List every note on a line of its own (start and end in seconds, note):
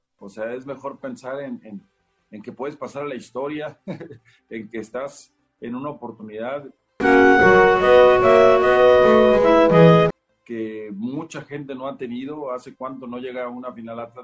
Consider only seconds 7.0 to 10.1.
7.00 7.40 A#3
7.00 7.40 C#4
7.00 7.39 F#4
7.00 7.80 F#5
7.39 7.82 F#3
7.39 9.40 F#4
7.39 7.79 A#4
7.80 8.22 B3
7.80 8.19 B4
7.80 8.20 D#5
8.19 8.62 A#3
8.19 8.59 C#5
8.19 8.60 E5
8.60 9.02 B3
8.60 10.10 B4
8.60 9.40 D#5
9.03 9.31 A3
9.31 9.70 G#3
9.43 9.70 E4
9.43 9.69 E5
9.69 10.10 E3
9.69 10.10 G#4
9.69 10.09 D#5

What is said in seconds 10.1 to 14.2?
que mucha gente no ha tenido. ¿Hace cuánto no llega a una final Atlas?